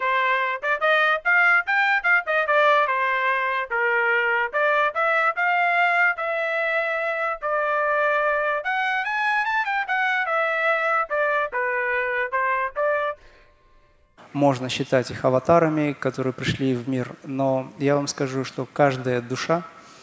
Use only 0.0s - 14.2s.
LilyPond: \new Staff \with { instrumentName = "trumpet" } { \time 4/4 \tempo 4 = 146 c''4. d''8 dis''4 f''4 | g''4 f''8 dis''8 d''4 c''4~ | c''4 ais'2 d''4 | e''4 f''2 e''4~ |
e''2 d''2~ | d''4 fis''4 gis''4 a''8 g''8 | fis''4 e''2 d''4 | b'2 c''4 d''4 | }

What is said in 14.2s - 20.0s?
можно считать их аватарами, которые пришли в мир, но я вам скажу, что каждая душа,